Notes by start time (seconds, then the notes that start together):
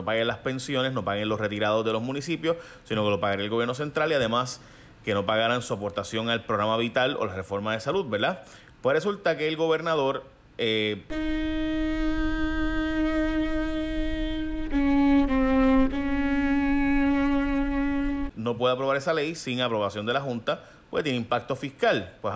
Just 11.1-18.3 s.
11.10 D#4
14.71 C#4
15.28 C4
15.91 C#4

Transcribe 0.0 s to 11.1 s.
paguen las pensiones, no paguen los retirados de los municipios, sino que lo pagaría el gobierno central y además que no pagaran su aportación al programa vital o la reforma de salud, ¿verdad? Pues resulta que el gobernador eh,